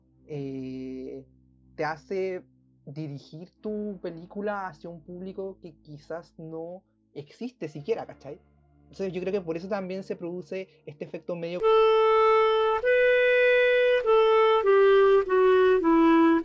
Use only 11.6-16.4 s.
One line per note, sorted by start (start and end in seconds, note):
11.60 12.80 A4
12.83 14.03 B4
14.04 14.63 A4
14.63 15.23 G4
15.26 15.80 F#4
15.80 16.40 E4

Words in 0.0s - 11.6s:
eh, te hace dirigir tu película hacia un público que quizás no existe siquiera, ¿cachai? Entonces yo creo que por eso también se produce este efecto medio